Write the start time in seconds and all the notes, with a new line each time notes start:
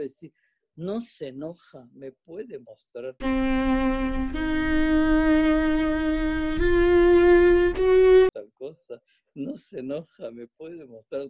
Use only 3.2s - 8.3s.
3.21 C4
4.33 D#4
6.60 F4
7.76 F#4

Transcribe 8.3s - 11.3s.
tal cosa, no se enoja, me puede mostrar